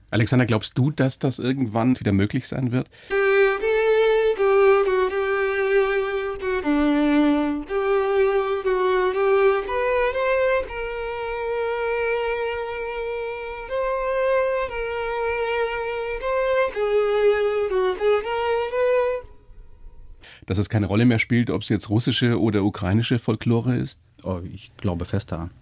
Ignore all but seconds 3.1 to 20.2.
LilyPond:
\new Staff \with { instrumentName = "violin" } { \time 4/4 \tempo 4 = 119 g'4 a'4. g'4 fis'8 | g'2~ g'8 fis'8 d'4~ | d'4 g'2 fis'4 | g'4 b'4 c''4 ais'4~ |
ais'1~ | ais'4 c''2 ais'4~ | ais'2 c''4 gis'4~ | gis'4 fis'8 gis'8 ais'4 b'4 | }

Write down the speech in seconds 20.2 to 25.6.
Dass es keine Rolle mehr spielt, ob es jetzt russische oder ukrainische Folklore ist? Oh, ich glaube fest daran.